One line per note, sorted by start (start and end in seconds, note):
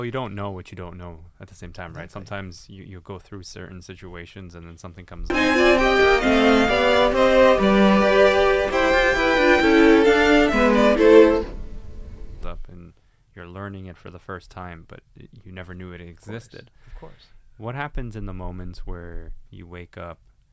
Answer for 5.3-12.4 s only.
5.30 5.98 C4
5.30 5.54 D#4
5.30 5.56 C5
5.30 5.77 G#5
5.54 5.77 F4
5.54 5.80 D5
5.77 6.21 G4
5.77 6.69 D#5
5.77 6.21 G5
6.00 6.23 A#3
6.21 6.68 A3
6.21 6.66 C4
6.21 7.11 F5
6.67 7.12 B3
6.67 9.38 G4
6.67 7.13 D5
7.12 7.57 C4
7.12 7.57 C5
7.12 7.60 D#5
7.57 8.01 G3
7.57 8.70 B4
7.57 8.71 D5
8.01 8.69 G4
8.70 8.93 E4
8.70 9.15 C5
8.70 10.04 G5
8.93 9.15 F4
9.15 9.37 E4
9.15 9.62 B4
9.37 9.59 D4
9.37 9.61 F4
9.61 10.06 C#4
9.61 10.05 E4
9.61 10.52 A4
10.04 10.50 D4
10.04 10.51 D4
10.04 10.48 F5
10.48 10.96 G#3
10.48 10.96 B3
10.48 10.96 B4
10.48 10.70 E5
10.74 10.97 D5
10.96 11.41 A3
10.96 11.41 E4
10.96 11.41 A4
10.96 11.43 C5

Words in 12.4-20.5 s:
up and you're learning it for the first time, but you never knew it existed. Of course. What happens in the moments where you wake up,